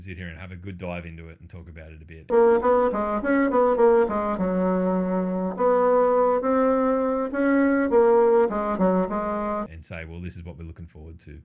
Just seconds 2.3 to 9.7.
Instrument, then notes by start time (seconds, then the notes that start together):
bassoon
2.30 A#3
2.61 B3
2.91 G#3
3.22 C#4
3.50 B3
3.76 A#3
4.08 G#3
4.37 F#3
5.56 B3
6.41 C4
7.32 C#4
7.90 A#3
8.49 G#3
8.78 F#3
9.09 G#3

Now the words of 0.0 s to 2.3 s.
sit here and have a good dive into it and talk about it a bit